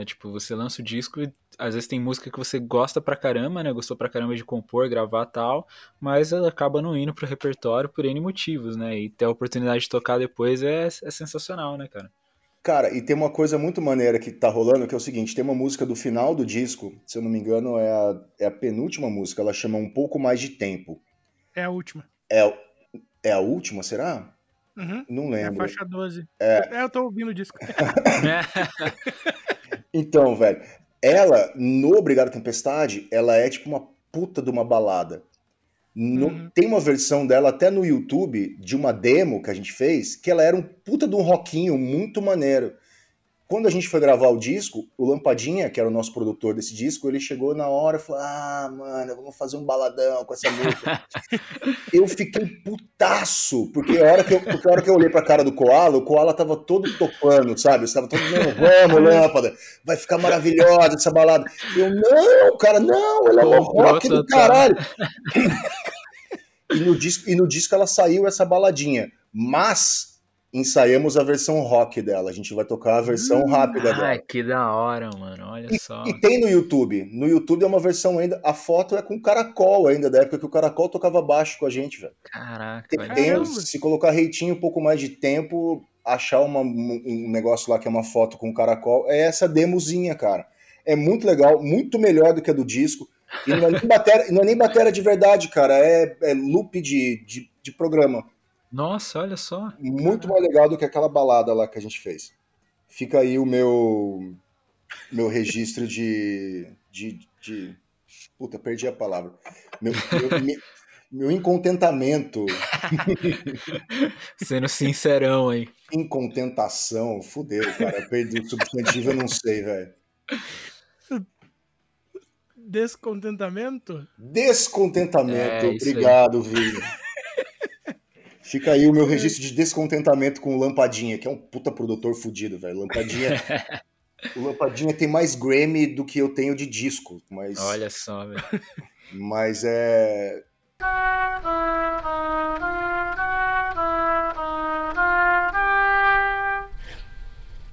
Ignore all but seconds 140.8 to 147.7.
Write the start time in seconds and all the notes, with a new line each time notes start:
140.80 F#4
141.43 E4
142.01 D#4
142.59 F4
143.16 F#4
143.75 E4
144.35 D#4
144.94 F4
145.52 G4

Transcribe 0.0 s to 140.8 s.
Tipo, você lança o disco e às vezes tem música que você gosta pra caramba, né? Gostou pra caramba de compor, gravar tal, mas ela acaba não indo pro repertório por N motivos, né? E ter a oportunidade de tocar depois é, é sensacional, né, cara? Cara, e tem uma coisa muito maneira que tá rolando, que é o seguinte, tem uma música do final do disco, se eu não me engano, é a, é a penúltima música, ela chama Um Pouco Mais de Tempo. É a última. É, é a última, será? Uhum. Não lembro. É faixa 12. É. é eu tô ouvindo o disco. então, velho, ela, no Obrigado Tempestade, ela é tipo uma puta de uma balada. No, uhum. Tem uma versão dela até no YouTube, de uma demo que a gente fez, que ela era um puta de um rockinho muito maneiro. Quando a gente foi gravar o disco, o Lampadinha, que era o nosso produtor desse disco, ele chegou na hora e falou: Ah, mano, vamos fazer um baladão com essa música. eu fiquei putaço, porque a, hora que eu, porque a hora que eu olhei pra cara do Koala, o Koala tava todo topando, sabe? Estava todo, não, vamos, lâmpada, vai ficar maravilhosa essa balada. Eu, não, cara, não, ela é um rock do caralho. e, no disco, e no disco ela saiu essa baladinha. Mas ensaiamos a versão rock dela. A gente vai tocar a versão hum, rápida dela. Ai, que da hora, mano. Olha e, só. E tem no YouTube. No YouTube é uma versão ainda. A foto é com caracol ainda, da época que o caracol tocava baixo com a gente, velho. Caraca, tem, tem, Se colocar reitinho um pouco mais de tempo, achar uma, um negócio lá que é uma foto com caracol, é essa demozinha, cara. É muito legal, muito melhor do que a do disco. E não é nem bateria, não é nem bateria de verdade, cara. É, é loop de, de, de programa. Nossa, olha só. Muito mais legal do que aquela balada lá que a gente fez. Fica aí o meu meu registro de, de, de... Puta, perdi a palavra. Meu, meu, meu incontentamento. Sendo sincerão aí. Incontentação, fudeu, cara. Perdi o substantivo, eu não sei, velho. Descontentamento? Descontentamento, é, obrigado, Vini. Fica aí o meu registro de descontentamento com o Lampadinha, que é um puta produtor fudido, velho. Lampadinha. o Lampadinha tem mais Grammy do que eu tenho de disco, mas. Olha só, velho. Mas é.